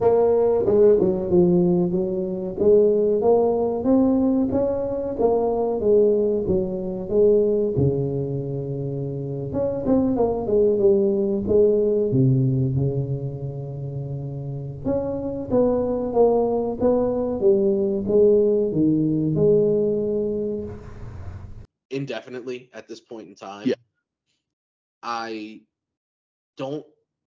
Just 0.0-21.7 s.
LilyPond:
\new Staff \with { instrumentName = "tuba" } { \time 4/4 \tempo 4 = 93 ais4 gis8 fis8 f4 fis4 | gis4 ais4 c'4 cis'4 | ais4 gis4 fis4 gis4 | cis2~ cis8. cis'8 c'8 ais16~ |
ais16 gis8 g4 gis4 c4 cis16~ | cis2. cis'4 | b4 ais4 b4 g4 | gis4 dis4 gis2 | }